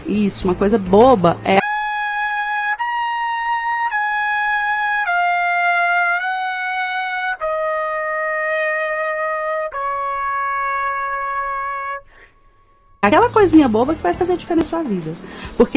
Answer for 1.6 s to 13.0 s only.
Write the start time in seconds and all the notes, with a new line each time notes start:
1.60 G#5
2.78 A#5
3.90 G#5
5.06 F5
6.19 F#5
7.40 D#5
9.72 C#5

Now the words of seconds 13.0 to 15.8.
aquela coisinha boba que vai fazer diferença na sua vida. Porque